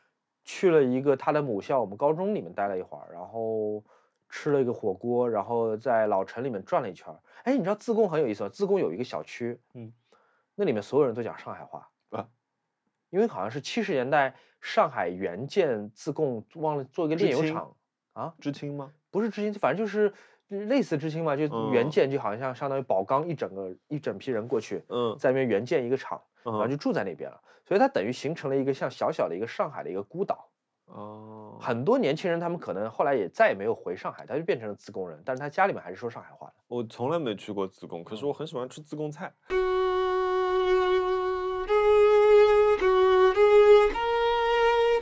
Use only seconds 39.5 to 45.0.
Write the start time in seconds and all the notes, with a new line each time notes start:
39.50 F#4
41.67 G#4
42.80 F#4
43.34 G#4
43.93 A#4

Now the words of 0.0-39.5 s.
去了一个他的母校，我们高中里面待了一会儿，然后吃了一个火锅，然后在老城里面转了一圈儿。哎，你知道自贡很有意思吗？自贡有一个小区，嗯，那里面所有人都讲上海话啊，因为好像是七十年代上海援建自贡，忘了做一个炼油厂啊，知青吗？不是知青，反正就是类似知青嘛，就嗯援建，就好像相当于宝钢一整个一整批人过去，嗯在那边援建一个厂。然后嗯就住在那边了，所以它等于形成了一个像小小的一个上海的一个孤岛。哦，很多年轻人他们可能后来也再也没有回上海，他就变成了自贡人，但是他家里面还是说上海话的。我从来没去过自贡，可是我很喜欢吃自贡菜。